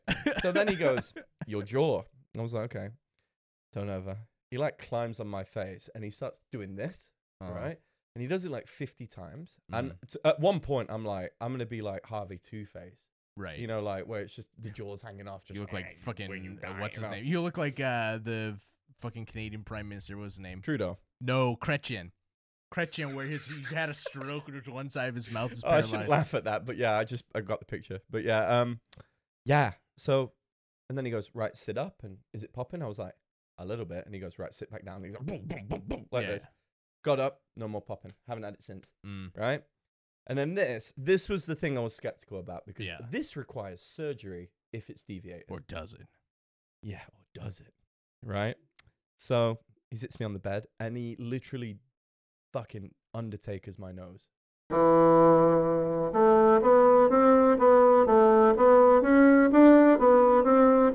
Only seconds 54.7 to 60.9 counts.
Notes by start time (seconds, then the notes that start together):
54.70 E3
56.12 A3
56.61 B3
57.09 C4
57.58 B3
58.06 A3
58.56 B3
59.01 C#4
59.52 D4
59.98 B3
60.43 C4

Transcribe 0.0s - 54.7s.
Right. so then he goes, Your jaw. I was like, Okay. Turn over. He like climbs on my face and he starts doing this. Uh-huh. Right. And he does it like 50 times. And Mhm. t- at one point, I'm like, I'm going to be like Harvey Two Face. Right. You know, like where it's just the jaws hanging off. Just you look "Hey, like fucking. when you uh, die," what's you his know? name? You look like uh, the f- fucking Canadian Prime Minister. What was his name? Trudeau. No, Chrétien. Chrétien, where his he had a stroke and one side of his mouth is Oh, I shouldn't laugh at that, but yeah, I just I got the picture. But yeah, um, yeah. So, and then he goes, right, sit up, and is it popping? I was like, a little bit, and he goes, right, sit back down. And he's like, boom, boom, boom, boom, like Yeah. this. Got up, no more popping. Haven't had it since. Mm. Right. And then this, this was the thing I was skeptical about because Yeah. this requires surgery if it's deviated. Or does it? Yeah, or does it? Right? So he sits me on the bed and he literally fucking undertakers my nose.